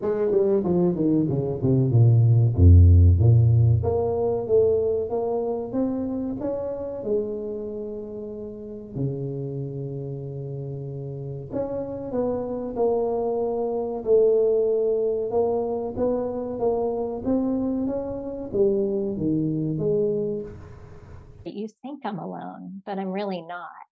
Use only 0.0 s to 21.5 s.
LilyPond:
\new Staff \with { instrumentName = "tuba" } { \time 4/4 \tempo 4 = 94 gis8 g8 f8 dis8 cis8 c8 ais,4 | f,4 ais,4 ais4 a4 | ais4 c'4 cis'4 gis4~ | gis2 cis2~ |
cis2 cis'4 b4 | ais2 a2 | ais4 b4 ais4 c'4 | cis'4 g4 dis4 gis4 | }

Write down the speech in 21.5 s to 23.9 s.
you think I'm alone, but I'm really not.